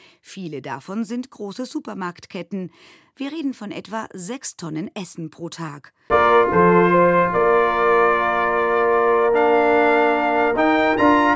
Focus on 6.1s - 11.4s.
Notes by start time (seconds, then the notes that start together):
6.10 A#3 F4 A#4 D5
6.51 F3 A4 C5
6.90 C5
7.32 A#3 A#4 D5
9.33 D4 F5
10.54 D#4 G5
10.97 D4 F4 A#5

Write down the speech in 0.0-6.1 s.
Viele davon sind große Supermarktketten. Wir reden von etwa sechs Tonnen Essen pro Tag.